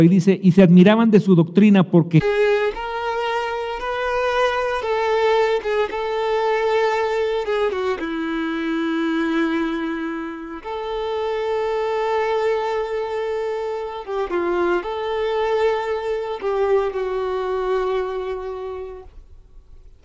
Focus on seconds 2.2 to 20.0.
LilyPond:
\new Staff \with { instrumentName = "violin" } { \time 4/4 \tempo 4 = 114 gis'4 ais'2 b'4~ | b'4 a'4. gis'8 a'4~ | a'2 gis'8 fis'8 e'4~ | e'1 |
a'1~ | a'2~ a'8 g'8 f'4 | a'2. g'4 | fis'1 | }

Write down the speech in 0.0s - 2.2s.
ahí dice, y se admiraban de su doctrina porque